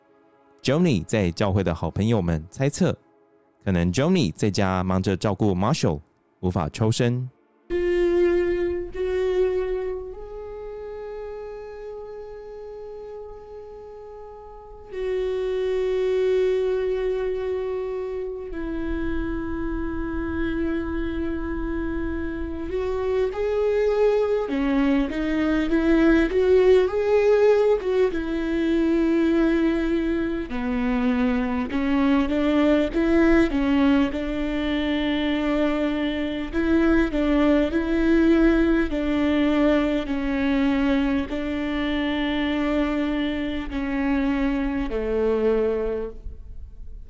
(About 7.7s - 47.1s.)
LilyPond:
\new Staff \with { instrumentName = "viola" } { \time 4/4 \tempo 4 = 50 f'4 fis'4 gis'2~ | gis'2 fis'2~ | fis'4 e'2.~ | e'8 fis'8 gis'4 cis'8 dis'8 e'8 fis'8 |
gis'8. fis'16 e'2 b4 | cis'8 d'8 e'8 cis'8 d'2 | e'8 d'8 e'4 d'4 cis'4 | d'2 cis'4 a4 | }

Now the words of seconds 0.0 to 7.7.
Joni 在教会的好朋友们猜测，可能 Joni 在家忙着照顾 Marshall。无法抽身，